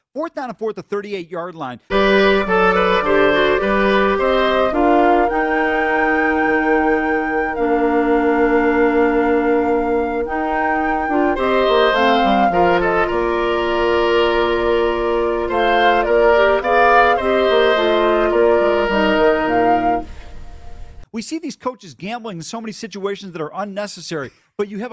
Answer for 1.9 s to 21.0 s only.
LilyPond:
<<
  \new Staff \with { instrumentName = "flute" } { \time 4/4 \tempo 4 = 106 d''1 | dis''4 f''4 g''2~ | g''2 f''2~ | f''2~ f''8. g''4~ g''16~ |
g''8. dis''4 f''4. dis''8 d''16~ | d''1 | f''4 d''4 f''4 dis''4~ | dis''4 d''4 dis''4 f''4 | }
  \new Staff \with { instrumentName = "oboe" } { \time 4/4 b'4 a'8 b'8 c''4 b'4 | c''4 ais'2.~ | ais'1~ | ais'1~ |
ais'8. c''2 ais'8 a'8 ais'16~ | ais'1 | c''4 ais'4 d''4 c''4~ | c''4 ais'2. | }
  \new Staff \with { instrumentName = "clarinet" } { \time 4/4 g'4 a'4 g'8 fis'8 g'4~ | g'4 f'4 dis'2~ | dis'2 d'2~ | d'2~ d'8. dis'4~ dis'16~ |
dis'16 f'8 g'4 c'4 f'4~ f'16~ | f'1~ | f'4. g'8 gis'4 g'4 | f'2 dis'2 | }
  \new Staff \with { instrumentName = "bassoon" } { \time 4/4 g4 fis4 d4 g4 | c'4 d'4 dis'2 | dis2 ais2~ | ais2~ ais8. dis'4~ dis'16~ |
dis'16 d'8 c'8 ais8 a8 g8 f4 ais16~ | ais1 | a4 ais4 b4 c'8 ais8 | a4 ais8 gis8 g8 dis8 ais,4 | }
>>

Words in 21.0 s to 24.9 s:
We see these coaches gambling in so many situations that are unnecessary, but you have